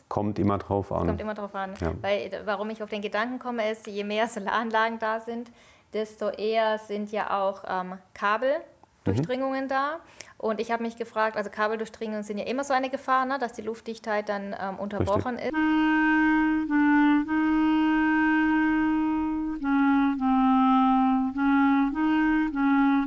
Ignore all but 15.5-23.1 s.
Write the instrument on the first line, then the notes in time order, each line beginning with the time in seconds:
clarinet
15.50 D#4
16.66 D4
17.24 D#4
19.59 C#4
20.16 C4
21.33 C#4
21.91 D#4
22.51 C#4